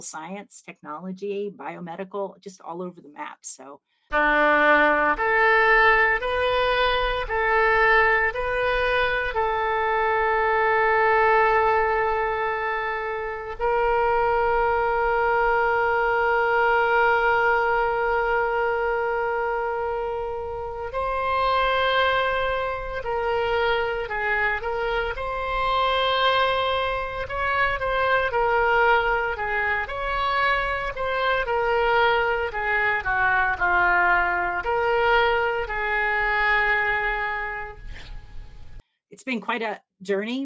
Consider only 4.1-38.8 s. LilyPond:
\new Staff \with { instrumentName = "oboe" } { \time 4/4 \tempo 4 = 57 d'4 a'4 b'4 a'4 | b'4 a'2.~ | a'4 ais'2.~ | ais'1 |
c''2 ais'4 gis'8 ais'8 | c''2 cis''8 c''8 ais'4 | gis'8 cis''4 c''8 ais'4 gis'8 fis'8 | f'4 ais'4 gis'2 | }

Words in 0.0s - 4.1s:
science, technology, biomedical, just all over the map. So